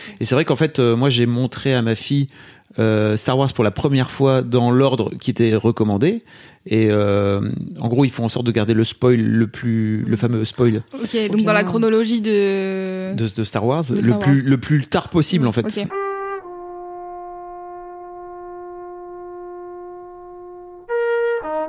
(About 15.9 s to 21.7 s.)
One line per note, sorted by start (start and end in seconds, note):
15.90 16.42 G4
16.42 20.88 F4
20.88 21.41 A#4
21.43 21.69 D#4